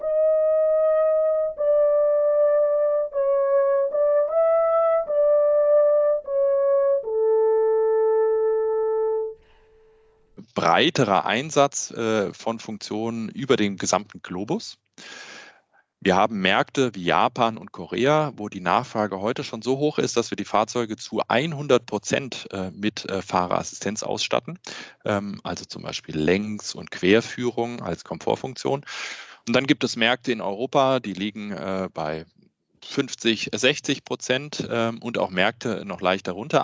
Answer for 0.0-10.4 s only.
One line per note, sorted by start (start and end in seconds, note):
0.00 1.56 D#5
1.57 3.12 D5
3.12 3.90 C#5
3.91 4.29 D5
4.29 5.06 E5
5.07 6.24 D5
6.24 7.02 C#5
7.03 9.37 A4